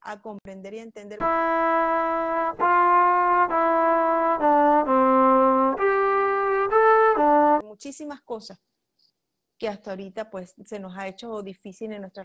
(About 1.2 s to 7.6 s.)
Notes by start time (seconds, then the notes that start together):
1.20 E4
2.60 F4
3.49 E4
4.40 D4
4.85 C4
5.78 G4
6.70 A4
7.16 D4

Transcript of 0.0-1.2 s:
a comprender y entender